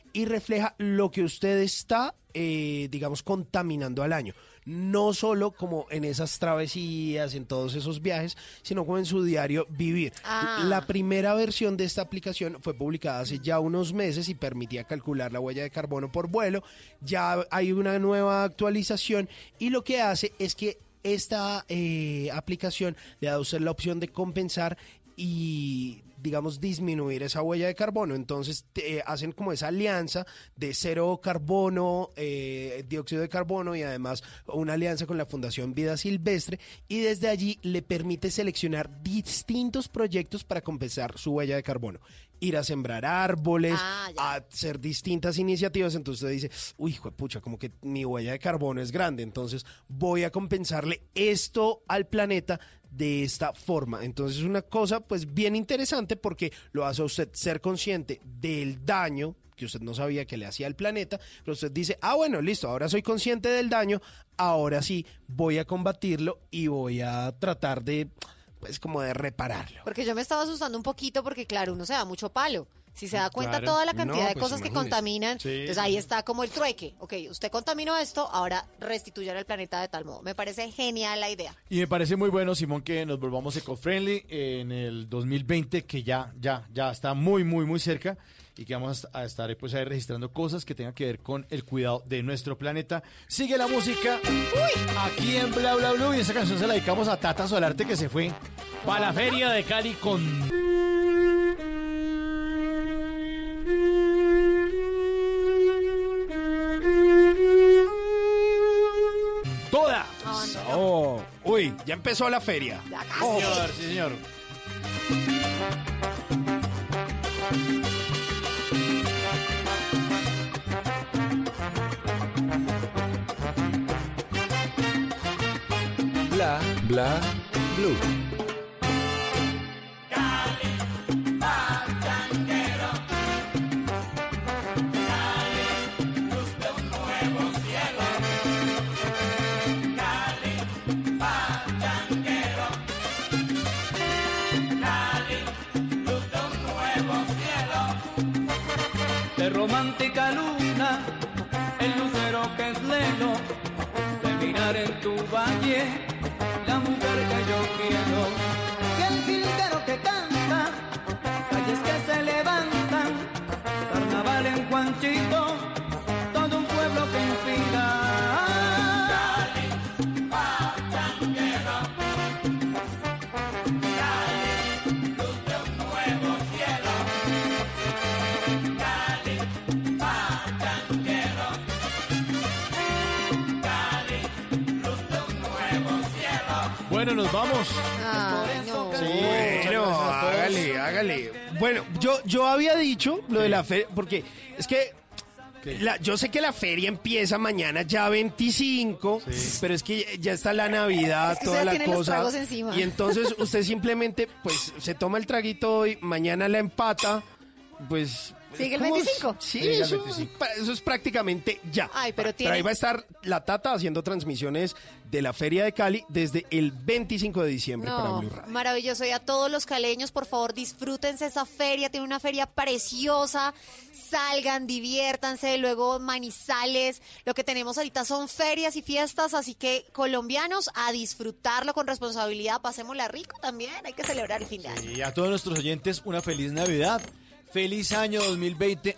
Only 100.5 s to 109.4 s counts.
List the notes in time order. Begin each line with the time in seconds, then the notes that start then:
100.50 F4
101.58 D#4
103.65 F4
104.70 F#4
106.28 D#4
106.82 F4
107.35 F#4
107.86 G#4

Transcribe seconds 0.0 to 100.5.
y refleja lo que usted está, eh, digamos, contaminando al año. No solo como en esas travesías, en todos esos viajes, sino como en su diario vivir. Ah. La primera versión de esta aplicación fue publicada hace ya unos meses y permitía calcular la huella de carbono por vuelo. Ya hay una nueva actualización y lo que hace es que esta eh, aplicación le da a usted la opción de compensar y digamos disminuir esa huella de carbono. Entonces eh, hacen como esa alianza de cero carbono eh, dióxido de carbono y además una alianza con la fundación vida silvestre. Y desde allí le permite seleccionar distintos proyectos para compensar su huella de carbono. Ir a sembrar árboles Ah, a hacer distintas iniciativas. Entonces usted dice uy pucha como que mi huella de carbono es grande. Entonces voy a compensarle esto al planeta de esta forma. Entonces es una cosa pues bien interesante porque lo hace a usted ser consciente del daño que usted no sabía que le hacía al planeta, pero usted dice, ah bueno, listo, ahora soy consciente del daño, ahora sí voy a combatirlo y voy a tratar de pues como de repararlo. Porque yo me estaba asustando un poquito porque, claro, uno se da mucho palo. Si se da cuenta Claro. toda la cantidad No, de pues cosas que contaminan, Sí, entonces ahí sí. está como el trueque. Ok, usted contaminó esto, ahora restituyan el planeta de tal modo. Me parece genial la idea. Y me parece muy bueno, Simón, que nos volvamos eco-friendly en el 2020, que ya, ya, ya está muy, muy, muy cerca y que vamos a estar pues, ahí registrando cosas que tengan que ver con el cuidado de nuestro planeta. Sigue la música aquí en Bla Bla Blue y esa canción se la dedicamos a Tata Solarte que se fue para la feria de Cali con